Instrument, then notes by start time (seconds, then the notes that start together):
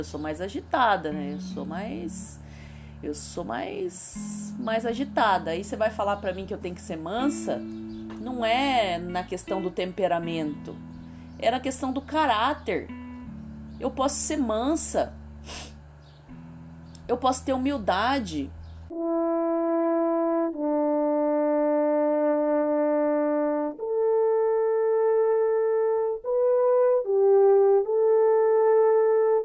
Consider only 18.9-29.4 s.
horn
18.90 E4
20.53 D4
23.78 A4
26.23 B4
27.04 G4
27.84 A4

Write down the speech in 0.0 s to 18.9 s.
eu sou mais agitada, né? Eu sou mais eu sou mais mais agitada. Aí você vai falar para mim que eu tenho que ser mansa? Não é na questão do temperamento. É na questão do caráter. Eu posso ser mansa. Eu posso ter humildade,